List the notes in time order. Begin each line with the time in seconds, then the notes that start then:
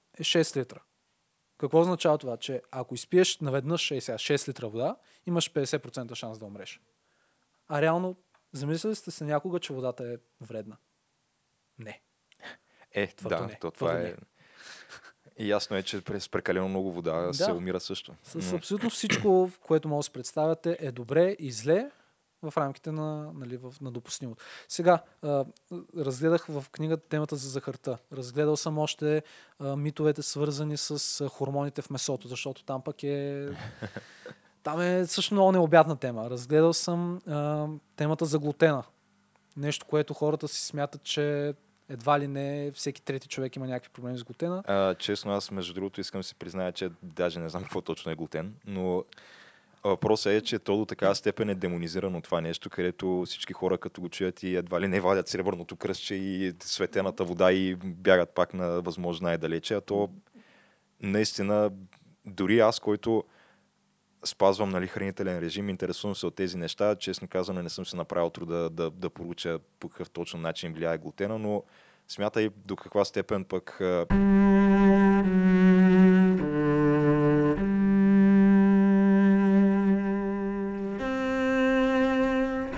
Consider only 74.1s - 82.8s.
74.10 G3
75.23 F#3
76.41 D3
77.56 G3
80.99 C4